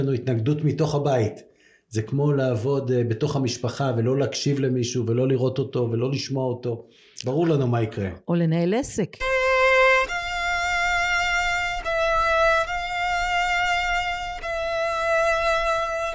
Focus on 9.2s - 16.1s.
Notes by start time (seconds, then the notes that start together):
9.20 C5
10.08 F5
11.84 E5
12.67 F5
14.42 E5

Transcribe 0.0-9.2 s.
לנו התנגדות מתוך הבית. זה כמו לעבוד אה, בתוך המשפחה ולא להקשיב למישהו ולא לראות אותו ולא לשמוע אותו. ברור לנו מה יקרה. או לנהל עסק,